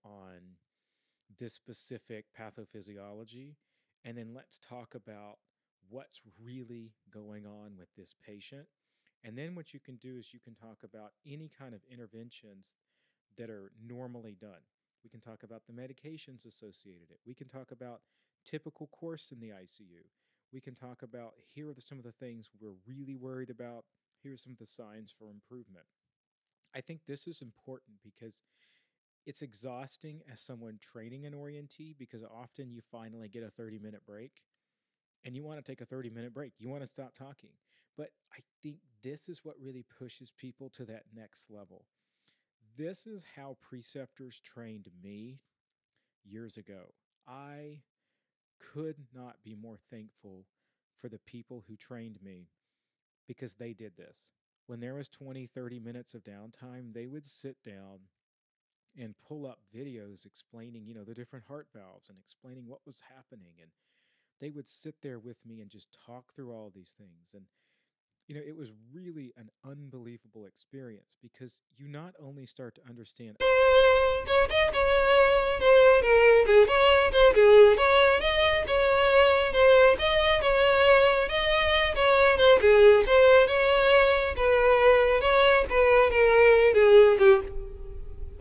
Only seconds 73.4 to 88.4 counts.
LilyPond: \new Staff \with { instrumentName = "violin" } { \time 4/4 \tempo 4 = 137 c''2 cis''8 dis''8 cis''4~ | cis''4 c''4 ais'4 gis'8 cis''8~ | cis''8 c''8 gis'4 cis''4 dis''4 | cis''2 c''4 dis''4 |
cis''2 dis''4. cis''8~ | cis''8 c''8 gis'4 c''4 cis''4~ | cis''4 b'2 cis''4 | b'4 ais'4. gis'4 g'8 | }